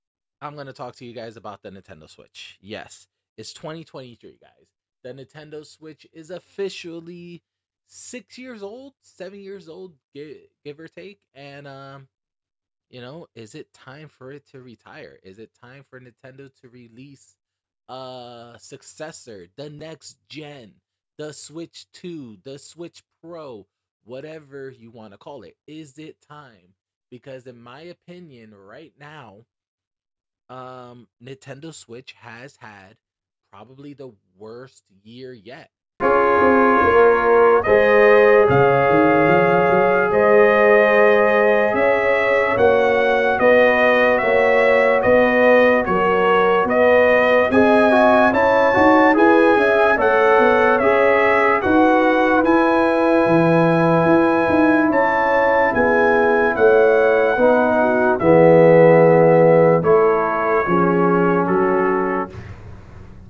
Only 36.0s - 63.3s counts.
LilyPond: <<
  \new Staff \with { instrumentName = "trumpet" } { \time 4/4 \tempo 4 = 73 cis''2 dis''4 f''4~ | f''4 dis''2 e''4 | fis''4 dis''4 e''4 dis''4 | cis''4 dis''4 gis''4 a''4 |
gis''4 fis''4 e''4 fis''4 | gis''2. a''4 | gis''4 fis''2 e''4~ | e''4 cis''2 a'4 | }
  \new Staff \with { instrumentName = "horn" } { \time 4/4 gis'4 ais'4 c''4 cis''4~ | cis''4 c''2 cis''4~ | cis''4 b'4 cis''4 b'4 | ais'4 b'4 dis''4 cis''4 |
b'8 e''8 cis''2 b'4~ | b'2. cis''4 | gis'4 cis''4 b'8 fis'8 gis'4~ | gis'4 a'4 gis'4 fis'4 | }
  \new Staff \with { instrumentName = "trombone" } { \time 4/4 f'2 gis'2~ | gis'1 | fis'1~ | fis'2 gis'8 fis'8 e'8 fis'8 |
gis'4 a'4 gis'4 fis'4 | e'1~ | e'2 dis'4 b4~ | b4 e'4 cis'2 | }
  \new Staff \with { instrumentName = "tuba" } { \time 4/4 cis'8 c'8 ais4 gis4 cis8 dis8 | f8 fis8 gis2 cis'4 | ais4 b4 ais4 b4 | fis4 b4 c'4 cis'8 dis'8 |
e'8 cis'8 a8 b8 cis'4 dis'4 | e'4 e4 e'8 dis'8 cis'4 | b4 a4 b4 e4~ | e4 a4 f4 fis4 | }
>>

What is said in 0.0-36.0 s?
I'm going to talk to you guys about the Nintendo Switch. Yes, it's 2023, guys. The Nintendo Switch is officially six years old, seven years old, give, give or take. And um, you know, is it time for it to retire? Is it time for Nintendo to release a successor, the next gen, the Switch 2, the Switch Pro, whatever you want to call it? Is it time? Because in my opinion, right now, um, Nintendo Switch has had probably the worst year yet.